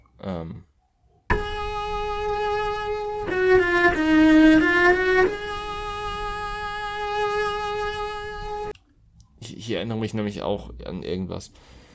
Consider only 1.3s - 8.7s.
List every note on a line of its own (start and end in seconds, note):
1.30 3.28 G#4
3.30 3.59 F#4
3.59 3.92 F4
3.95 4.60 D#4
4.60 4.92 F4
4.92 5.25 F#4
5.26 8.71 G#4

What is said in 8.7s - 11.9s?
ich, ich erinnere mich nämlich auch an irgendwas.